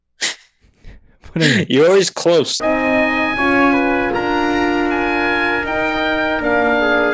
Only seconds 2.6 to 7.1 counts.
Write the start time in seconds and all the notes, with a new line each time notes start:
2.60 C4 D#4 D#5 G#5
3.35 C#4 F4 C#5
3.72 B4
4.13 D4 A#4 A#5
4.90 G#5
5.63 D#4 G5
6.39 A#3 D4 F5
6.81 G#4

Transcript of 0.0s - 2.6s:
but anyway, You're always close.